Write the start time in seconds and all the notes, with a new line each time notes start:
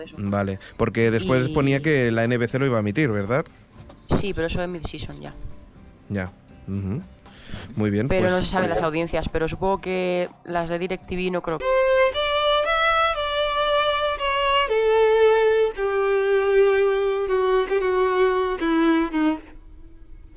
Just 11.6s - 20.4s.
11.60 C5
12.14 D5
12.65 E5
13.14 D5
14.18 C#5
14.68 A4
15.75 G4
17.28 F#4
17.69 G4
17.80 F#4
18.60 E4
19.11 D#4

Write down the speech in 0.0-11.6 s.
de eso. Vale, porque después Y- ponía que la NBC lo iba a emitir, ¿verdad? Sí, pero eso es mid-season ya. Ya. Ujú. Muy bien. Pero pues, no se saben las audiencias, pero supongo que las de DirecTV no creo